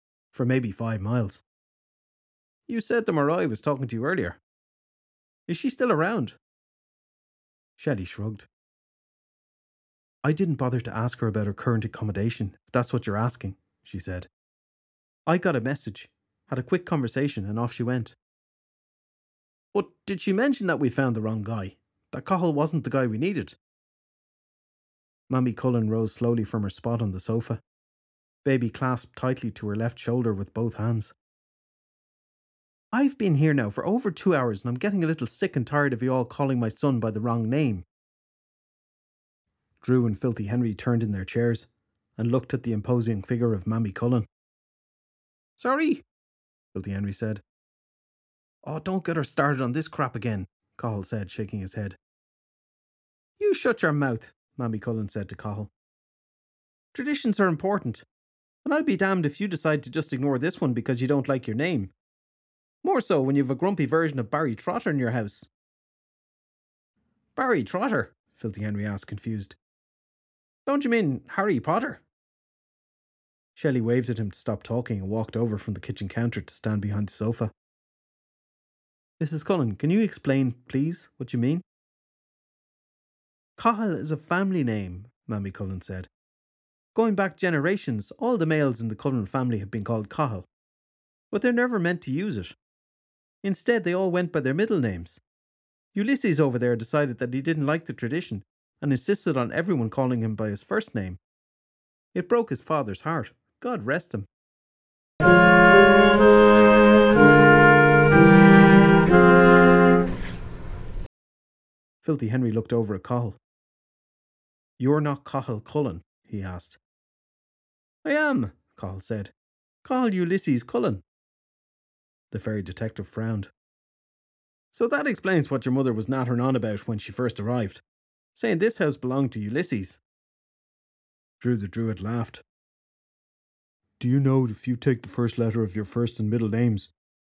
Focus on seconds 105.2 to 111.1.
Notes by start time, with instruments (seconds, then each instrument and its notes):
105.20 tuba F3, cello G#3, oboe F4, clarinet C#5
105.70 tuba G3
106.17 tuba G#3, oboe D#4, clarinet C5
107.14 tuba D3, oboe F4, clarinet A#4
108.10 tuba E3, cello G3, oboe G4
109.06 tuba F3, cello C4, oboe F4, clarinet G#4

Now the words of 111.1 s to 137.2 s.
Filthy Henry looked over at Cathal. You're not Cathal Cullen? he asked. I am, Cathal said. Cathal Ulysses Cullen. The fairy detective frowned. So that explains what your mother was nattering on about when she first arrived, saying this house belonged to Ulysses. Drew the Druid laughed. Do you know if you take the first letter of your first and middle names,